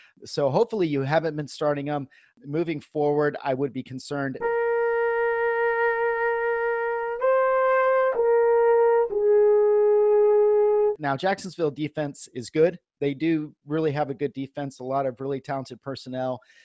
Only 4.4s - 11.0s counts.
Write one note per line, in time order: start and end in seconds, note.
4.40 7.20 A#4
7.20 8.13 C5
8.15 9.09 A#4
9.10 10.96 G#4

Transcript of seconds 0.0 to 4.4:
So hopefully you haven't been starting him. Moving forward, I would be concerned.